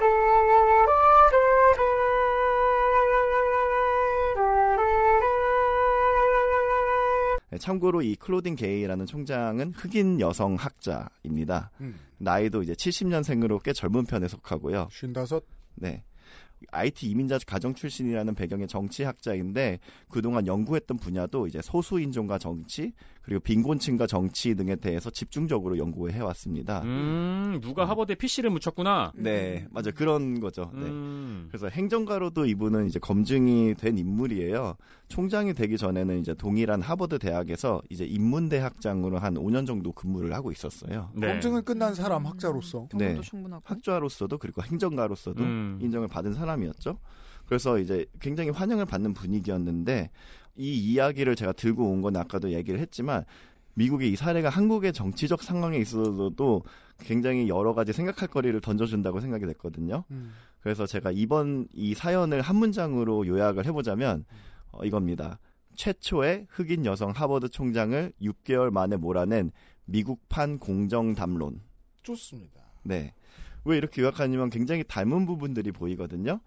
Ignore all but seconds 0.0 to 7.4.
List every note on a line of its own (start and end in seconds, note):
0.00 0.87 A4
0.87 1.30 D5
1.31 1.75 C5
1.77 4.35 B4
4.35 4.77 G4
4.77 5.21 A4
5.21 7.38 B4